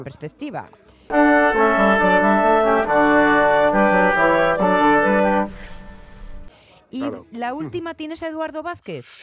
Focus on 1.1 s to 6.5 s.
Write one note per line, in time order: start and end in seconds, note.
1.10 1.53 D4
1.10 2.64 A4
1.10 1.54 F#5
1.53 1.75 A3
1.53 1.97 C#4
1.53 1.98 E5
1.76 1.98 G3
1.97 2.21 F#3
1.97 2.62 D4
1.97 2.20 D5
2.21 2.41 G3
2.21 2.86 E5
2.41 2.85 A3
2.62 2.84 C#4
2.62 2.86 G4
2.84 3.72 D3
2.84 4.14 D4
2.84 3.72 F#4
2.84 3.72 D5
3.72 3.90 G3
3.72 4.59 G4
3.72 4.16 B4
3.90 4.12 F#3
4.15 4.58 E3
4.15 4.58 E4
4.15 4.54 C#5
4.54 4.79 F#3
4.54 5.23 A4
4.54 4.98 D5
4.61 5.48 D4
4.79 5.01 D3
5.01 5.48 G3
5.01 5.45 B4
5.23 5.45 G4